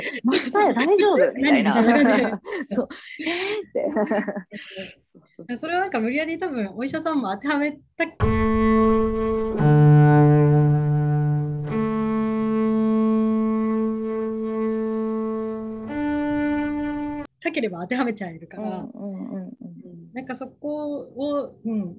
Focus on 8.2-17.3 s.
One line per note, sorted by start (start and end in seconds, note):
8.20 9.59 A3
9.59 11.68 D3
11.70 15.88 A3
15.88 17.25 D4